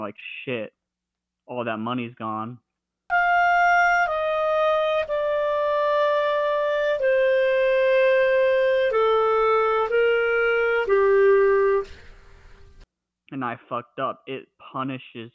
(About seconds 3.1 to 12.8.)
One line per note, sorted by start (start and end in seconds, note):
3.10 4.07 F5
4.07 5.04 D#5
5.08 6.99 D5
6.99 8.91 C5
8.91 9.88 A4
9.89 10.86 A#4
10.86 11.83 G4